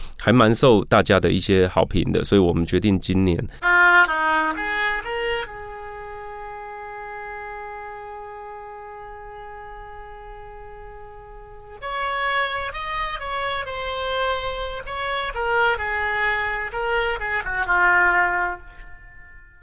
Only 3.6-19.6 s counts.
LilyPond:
\new Staff \with { instrumentName = "oboe" } { \time 4/4 \tempo 4 = 128 f'4 dis'4 gis'4 ais'4 | gis'1~ | gis'1~ | gis'1~ |
gis'4. cis''2 dis''8~ | dis''8 cis''4 c''2~ c''8 | cis''4 ais'4 gis'2 | ais'4 gis'8 fis'8 f'2 | }